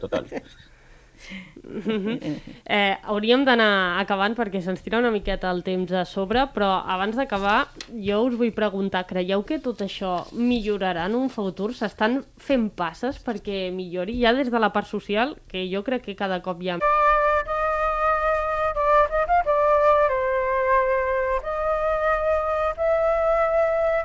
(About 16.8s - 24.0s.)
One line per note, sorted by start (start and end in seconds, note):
16.80 17.45 D5
17.45 18.75 D#5
18.75 19.07 D5
19.09 19.26 D#5
19.27 19.43 F5
19.45 20.08 D5
20.08 21.40 C5
21.42 22.74 D#5
22.76 24.04 E5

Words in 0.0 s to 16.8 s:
total. Eh, hauríem d'anar acabant perquè se'ns tira una miqueta el temps a sobre, però abans d'acabar jo us vull preguntar, creieu que tot això millorarà en un futur? S'estan fent passes perquè millori ja des de la part social, que jo crec que cada cop hi ha